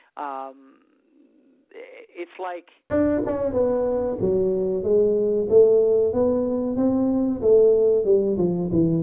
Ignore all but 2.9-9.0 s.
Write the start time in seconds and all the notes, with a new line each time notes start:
2.90 D4
3.25 C#4
3.52 B3
4.20 F#3
4.83 G#3
5.49 A3
6.13 B3
6.76 C4
7.41 A3
8.04 G3
8.37 F3
8.72 E3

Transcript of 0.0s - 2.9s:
Um, it's like